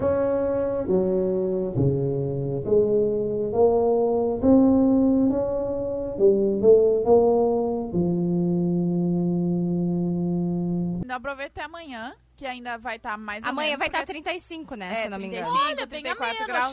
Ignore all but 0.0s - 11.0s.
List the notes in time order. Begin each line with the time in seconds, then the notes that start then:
0.00 C#4
0.87 F#3
1.76 C#3
2.65 G#3
3.53 A#3
4.42 C4
5.30 C#4
6.18 G3
6.61 A3
7.05 A#3
7.93 F3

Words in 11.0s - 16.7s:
Então aproveita até amanhã, que ainda vai estar mais ou Amanhã menos, vai estar porque- 35, né? É, se não me engano. 35, Olha, bem 34 ameno, graus.